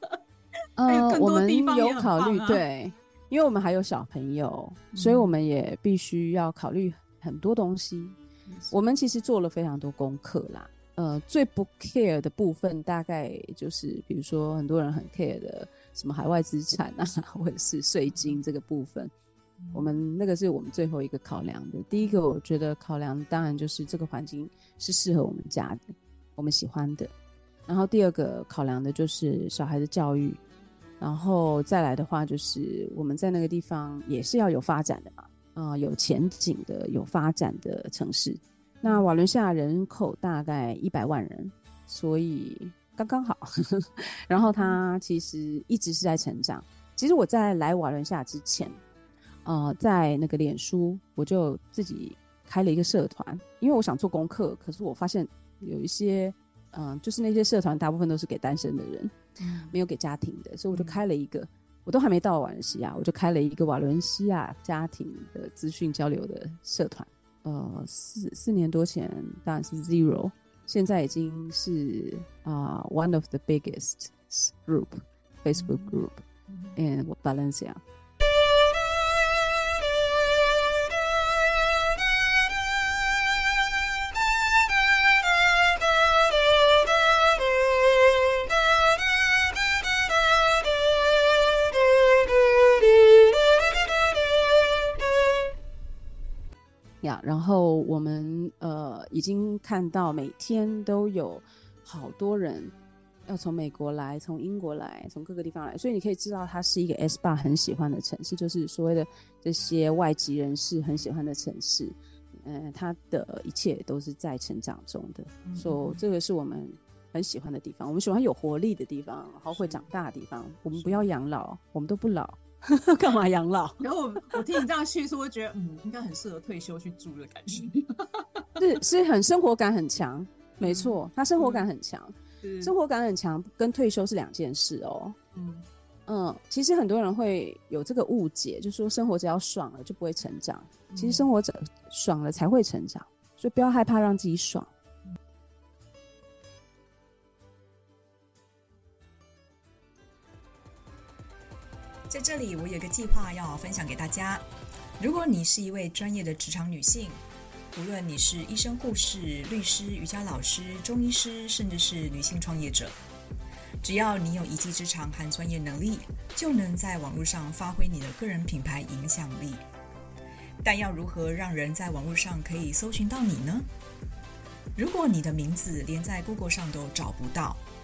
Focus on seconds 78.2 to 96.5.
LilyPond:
\new Staff \with { instrumentName = "violin" } { \time 4/4 \tempo 4 = 111 d''4 e''2 d''4~ | d''4 e''2 fis''4 | g''2. a''4 | g''4 f''4 e''4 d''4 |
e''4 c''2 e''4 | fis''4 g''8 fis''8 e''4 d''4~ | d''4 c''4 b'4 a'4 | d''8 e''16 f''16 e''8 d''4. cis''4 | }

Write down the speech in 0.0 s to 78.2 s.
呃，我们有考虑，对，因为我们还有小朋友，所以我们也必须要考虑很多东西。嗯，我们其实做了非常多功课啦。呃，最不 care 的部分大概就是，比如说很多人很 care 的什么海外资产啊， 或者是税金这个部分，我们那个是我们最后一个考量的。第一个，我觉得考量当然就是这个环境是适合我们家的，我们喜欢的。然后第二个考量的就是小孩的教育，然后再来的话就是我们在那个地方也是要有发展的嘛，啊、有前景的、有发展的城市。那瓦伦西亚人口大概一百万人，所以刚刚好。然后它其实一直是在成长。其实我在来瓦伦西亚之前，呃，在那个脸书我就自己开了一个社团，因为我想做功课。可是我发现有一些，嗯、呃，就是那些社团大部分都是给单身的人，没有给家庭的，所以我就开了一个。我都还没到瓦伦西亚，我就开了一个瓦伦西亚家庭的资讯交流的社团。呃，四四年多前 当然是 zero，现在已经是啊、uh, one of the biggest group Facebook group in Valencia，